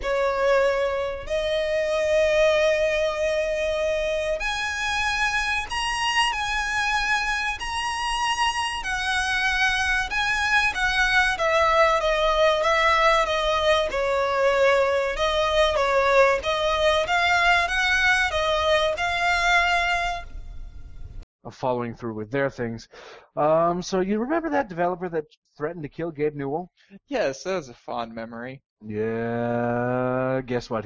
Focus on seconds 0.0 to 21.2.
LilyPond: \new Staff \with { instrumentName = "violin" } { \time 4/4 \tempo 4 = 95 cis''2 dis''2~ | dis''2. gis''4~ | gis''4 ais''4 gis''2 | ais''2 fis''2 |
gis''4 fis''4 e''4 dis''4 | e''4 dis''4 cis''2 | dis''4 cis''4 dis''4 f''4 | fis''4 dis''4 f''2 | }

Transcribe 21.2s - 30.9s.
of following through with their things. Um, so you remember that developer that threatened to kill Gabe Newell? Yes, that was a fond memory. Yeah, guess what?